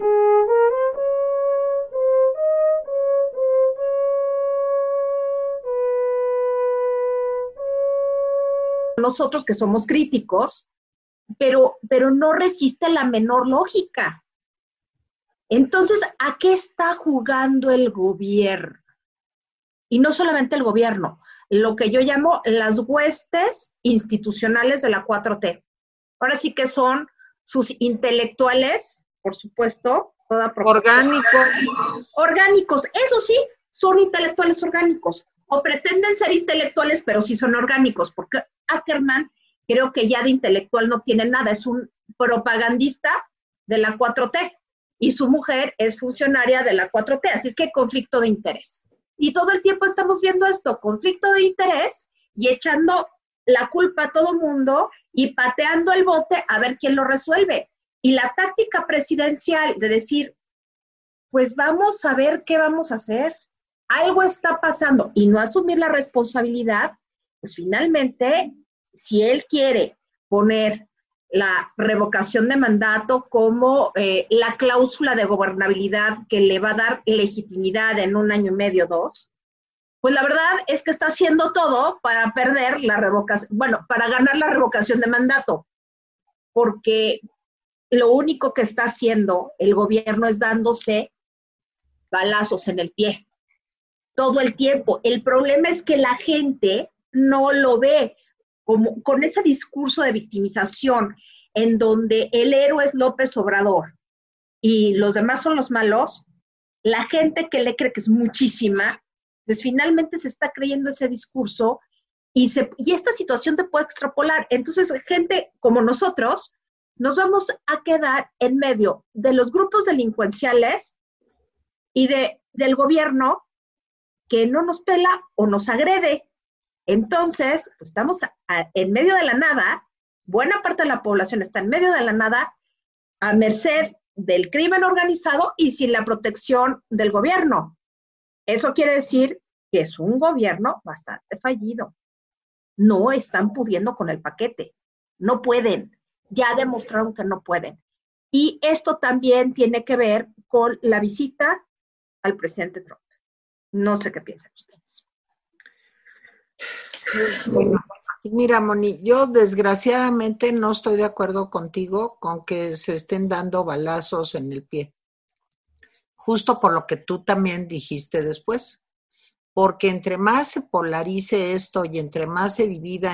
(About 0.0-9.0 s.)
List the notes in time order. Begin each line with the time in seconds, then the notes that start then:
0.00 G#4
0.47 A#4
0.69 C5
0.94 C#5
1.91 C5
2.34 D#5
2.84 C#5
3.33 C5
3.75 C#5
5.63 B4
7.55 C#5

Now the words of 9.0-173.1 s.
nosotros que somos críticos pero, pero no resiste la menor lógica. Entonces, ¿a qué está jugando el gobierno? Y no solamente el gobierno, lo que yo llamo las huestes institucionales de la 4T. Ahora sí que son sus intelectuales, por supuesto, toda orgánicos. Orgánicos, eso sí, son intelectuales orgánicos. O pretenden ser intelectuales, pero sí son orgánicos, porque Ackerman creo que ya de intelectual no tiene nada, es un propagandista de la 4T y su mujer es funcionaria de la 4T, así es que hay conflicto de interés. Y todo el tiempo estamos viendo esto, conflicto de interés y echando la culpa a todo mundo y pateando el bote a ver quién lo resuelve. Y la táctica presidencial de decir, pues vamos a ver qué vamos a hacer, algo está pasando y no asumir la responsabilidad, pues finalmente, si él quiere poner la revocación de mandato como eh, la cláusula de gobernabilidad que le va a dar legitimidad en un año y medio, dos, pues la verdad es que está haciendo todo para perder la revocación, bueno, para ganar la revocación de mandato, porque lo único que está haciendo el gobierno es dándose balazos en el pie todo el tiempo. El problema es que la gente no lo ve con ese discurso de victimización en donde el héroe es López Obrador y los demás son los malos, la gente que le cree que es muchísima, pues finalmente se está creyendo ese discurso y, se, y esta situación te puede extrapolar. Entonces, gente como nosotros, nos vamos a quedar en medio de los grupos delincuenciales y de, del gobierno que no nos pela o nos agrede. Entonces, pues, estamos en medio de la nada, buena parte de la población está en medio de la nada, a merced del crimen organizado y sin la protección del gobierno. Eso quiere decir que es un gobierno bastante fallido. No están pudiendo con el paquete, no pueden, ya demostraron que no pueden. Y esto también tiene que ver con la visita al presidente Trump. No sé qué piensan ustedes. Mira, Moni, yo desgraciadamente no estoy de acuerdo contigo con que se estén dando balazos en el pie. Justo por lo que tú también dijiste después. Porque entre más se polarice esto y entre más se divida